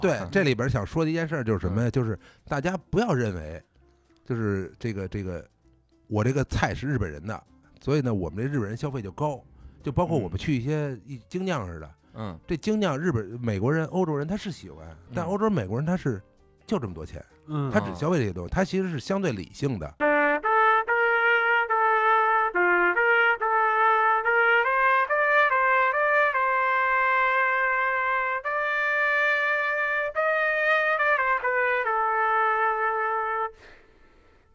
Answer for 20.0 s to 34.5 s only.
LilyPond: \new Staff \with { instrumentName = "trumpet" } { \time 4/4 \tempo 4 = 142 d'4 a'4 ais'2 | a'2 f'4 ais'4 | a'2 ais'4 c''4 | d''4 c''4 d''4 c''4~ |
c''1 | d''1 | dis''2 d''8 c''8 b'4 | a'1 | }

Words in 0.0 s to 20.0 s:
对，啊这里边想说的一件事就是什么呀？就是大家不要认为，就是这个这个，我这个菜是日本人的，所以呢，我们这日本人消费就高。就包括我们去一些一精酿似的，嗯这精酿日本、美国人、欧洲人他是喜欢，但嗯欧洲、美国人他是就这么多钱，嗯他只消费这些东西，他其实是相对理性的。